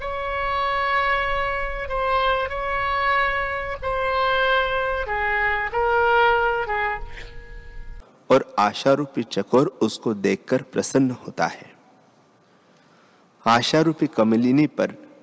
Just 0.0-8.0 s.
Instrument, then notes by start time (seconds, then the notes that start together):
oboe
0.00 C#5
1.88 C5
2.49 C#5
3.82 C5
5.06 G#4
5.72 A#4
6.67 G#4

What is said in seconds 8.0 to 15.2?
और आशा रूपी चकोर उसको देखकर प्रसन्न होता है। आशा रूपी कमलिनी पर